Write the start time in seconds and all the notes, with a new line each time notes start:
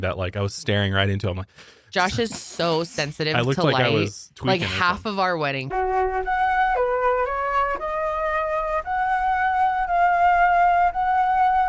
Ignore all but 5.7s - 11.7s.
5.70 F#4
6.24 F#5
6.75 B4
7.25 C#5
7.79 D#5
8.84 F#5
9.87 F5
10.92 F#5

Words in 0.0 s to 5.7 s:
that like I was staring right into. it. I'm like, Josh is so sensitive I looked to like light. I was like half of our wedding